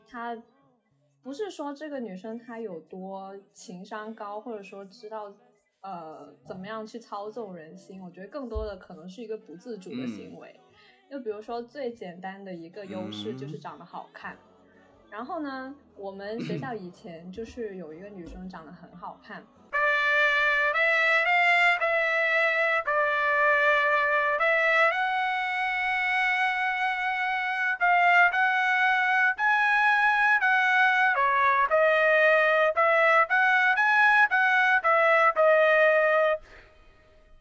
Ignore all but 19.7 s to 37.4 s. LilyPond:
\new Staff \with { instrumentName = "trumpet" } { \time 4/4 \tempo 4 = 115 d''2 e''4 f''4 | e''2 d''2~ | d''4 e''4 fis''2~ | fis''2.~ fis''8 f''8~ |
f''8 fis''2 gis''4.~ | gis''8 fis''4. cis''4 dis''4~ | dis''4 e''4 fis''4 gis''4 | fis''4 e''4 dis''2 | }